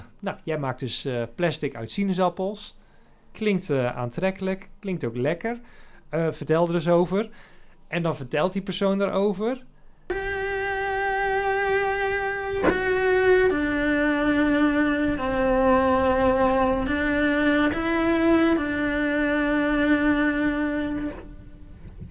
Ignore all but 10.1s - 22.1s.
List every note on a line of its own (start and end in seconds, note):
10.10 12.64 G4
12.69 13.50 F#4
13.50 15.17 D4
15.17 16.86 C4
16.86 17.71 D4
17.72 18.57 E4
18.57 21.10 D4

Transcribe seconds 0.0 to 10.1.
nou, jij maakt dus plastic uit sinaasappels. Klinkt aantrekkelijk. Klinkt ook lekker. vertel er eens over. En dan vertelt die persoon daarover.